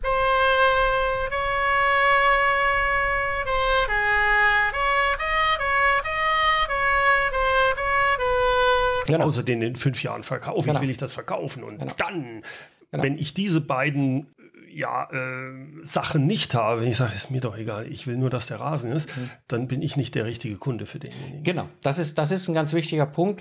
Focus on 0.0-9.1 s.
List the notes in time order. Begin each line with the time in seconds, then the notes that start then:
0.03 C5
1.30 C#5
3.45 C5
3.87 G#4
4.72 C#5
5.19 D#5
5.58 C#5
6.03 D#5
6.68 C#5
7.31 C5
7.76 C#5
8.18 B4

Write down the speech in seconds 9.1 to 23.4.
Genau. Außer den in fünf Jahren verkaufe genau. ich, will ich das verkaufen. Und genau. dann Genau. Wenn ich diese beiden ja, äh, Sachen nicht habe, wenn ich sage, ist mir doch egal, ich will nur, dass der Rasen ist, mhm. dann bin ich nicht der richtige Kunde für denjenigen. Genau, das ist, das ist ein ganz wichtiger Punkt.